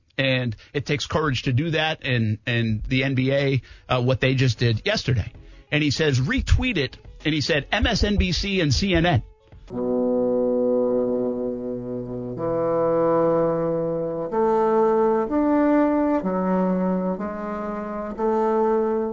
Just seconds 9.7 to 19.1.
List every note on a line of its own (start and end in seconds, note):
9.70 12.36 B2
12.36 14.29 E3
14.30 15.27 A3
15.28 16.22 D4
16.22 17.17 F#3
17.17 18.14 G#3
18.16 19.12 A3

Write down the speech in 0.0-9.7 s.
And it takes courage to do that. And, and the NBA, uh, what they just did yesterday. And he says, retweet it. And he said, MSNBC and CNN.